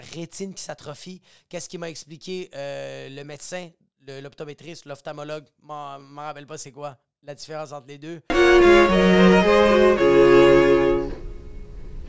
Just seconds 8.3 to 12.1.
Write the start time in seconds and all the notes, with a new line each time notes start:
8.30 A#3 F4 C#5 F#5
8.61 G#3 F5
8.88 F#3 A#4 D#5
9.16 C5
9.30 A#4
9.41 G#3 G#4 C5
9.70 F#4
9.96 C#3 F4 G#4 C#5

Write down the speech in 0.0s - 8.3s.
rétine qui s'atrophie. Qu'est-ce qu'il m'a expliqué euh, le médecin, l'optométriste, l'ophtalmologue? M'en m'en rappelle pas c'est quoi la différence entre les deux.